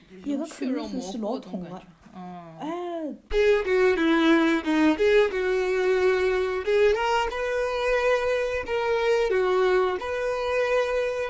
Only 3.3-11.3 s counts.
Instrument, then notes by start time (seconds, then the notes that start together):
violin
3.31 G#4
3.65 F#4
3.96 E4
4.63 D#4
4.97 G#4
5.31 F#4
6.64 G#4
6.94 A#4
7.30 B4
8.66 A#4
9.30 F#4
10.00 B4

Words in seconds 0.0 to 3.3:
一个血肯定是老痛的。嗯，哎，